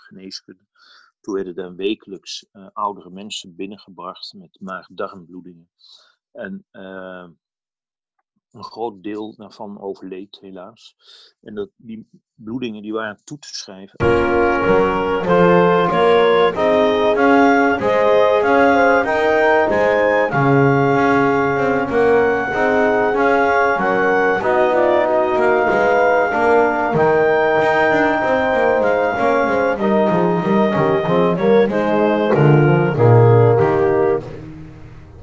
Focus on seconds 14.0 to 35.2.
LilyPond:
<<
  \new Staff \with { instrumentName = "clarinet" } { \time 4/4 \tempo 4 = 95 ais'2 c''4 cis''4 | dis''4 f''4 dis''4 f''4 | g''4 gis''4 f''2~ | f''8 fis''2 f''4 fis''8~ |
fis''8 dis''8 d''8 dis''8 f''2~ | f''8 g''2. f''8~ | f''4 dis''2~ dis''8 cis''8 | c''4 ais'4 gis'4 g'4 | }
  \new Staff \with { instrumentName = "horn" } { \time 4/4 f'4 ais'4 a'4 ais'4 | gis'2 c''4 cis''8 c''8 | ais'4 c''4 gis'2~ | gis'8 ais'4 gis'2 ais'8~ |
ais'8 fis'8 f'8 fis'4 b'4 ais'8~ | ais'2~ ais'8 c''4. | cis''8 c''8 ais'8 gis'8 ais'8 g'8 gis'8 ais'8 | dis'4 f'4 dis'8 d'8 dis'4 | }
  \new Staff \with { instrumentName = "trombone" } { \time 4/4 cis'2 f'2 | dis'4 cis'4 gis'2 | dis'2 cis'2~ | cis'4. dis'4 cis'4.~ |
cis'8 dis'2. d'8~ | d'8 dis'2.~ dis'8 | cis'4 dis'4. cis'8 c'8 ais8 | gis4. f8 ais2 | }
  \new Staff \with { instrumentName = "double bass" } { \time 4/4 ais4 fis4 f4 ais4 | c'4 cis'4 gis4 cis'4 | dis'4 gis4 cis4 cis'4 | c'8 ais4 c'4 cis'4 fis8~ |
fis8 b4. ais8 gis4 ais8~ | ais8 dis4 dis'8 d'8 c'8 ais8 gis8 | ais8 gis8 g8 f8 g8 dis8 f8 g8 | gis4 d4 ais,4 dis4 | }
>>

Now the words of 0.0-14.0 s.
geneeskunde, toen werden daar wekelijks oudere mensen binnengebracht met maag-darmbloedingen. En een groot deel daarvan overleed helaas. En dat, die bloedingen die waren toe te schrijven